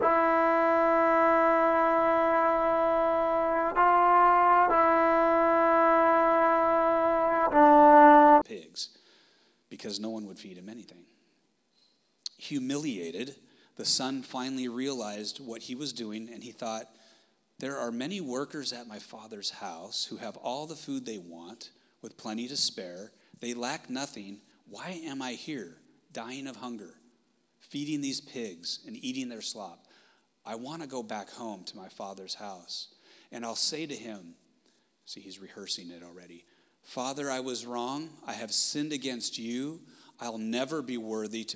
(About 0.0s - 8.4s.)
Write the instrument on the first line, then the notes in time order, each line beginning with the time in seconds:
trombone
0.01 E4
3.75 F4
4.69 E4
7.51 D4